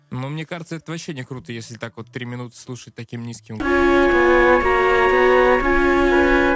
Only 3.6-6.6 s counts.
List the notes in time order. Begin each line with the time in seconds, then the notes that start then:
3.60 C#4 F4 C#5 G#5
4.12 B3
4.61 A#3 F#4 A#5
5.10 B3
5.60 C#4 F4 G#5
6.11 B4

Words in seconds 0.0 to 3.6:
Но мне кажется, это вообще не круто, если так вот три минуты слушать таким низким